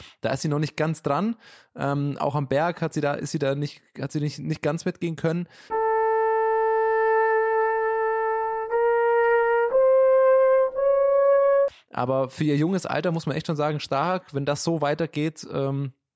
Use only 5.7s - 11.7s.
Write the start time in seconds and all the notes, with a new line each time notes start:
5.70 A4
8.70 A#4
9.71 C5
10.75 C#5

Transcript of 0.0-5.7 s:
da ist sie noch nicht ganz dran. Ähm, auch am Berg hat sie da, ist sie da nicht, hat sie nicht, nicht ganz mitgehen können.